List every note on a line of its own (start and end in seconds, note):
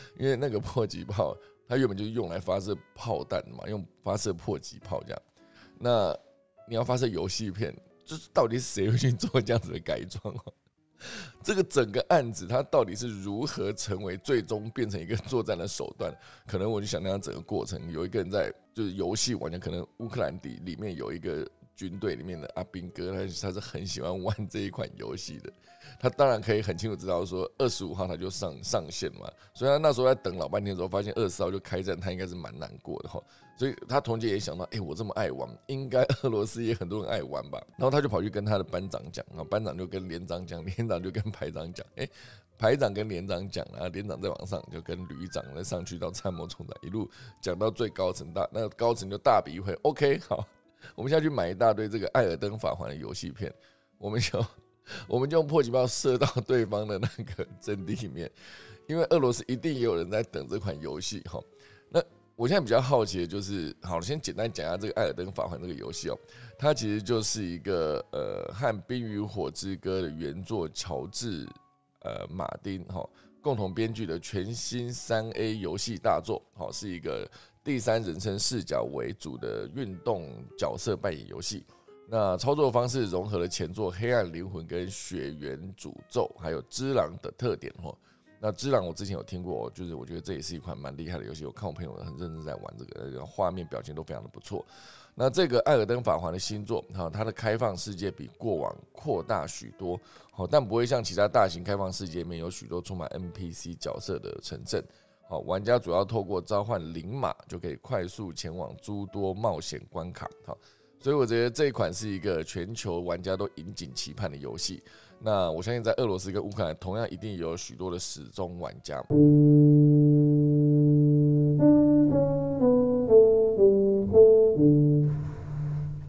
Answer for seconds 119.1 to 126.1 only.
119.10 121.58 D3
121.58 122.08 D4
122.10 122.59 C#4
122.59 123.08 B3
123.08 123.57 A3
123.57 124.07 G3
124.12 124.55 A3
124.55 125.05 D3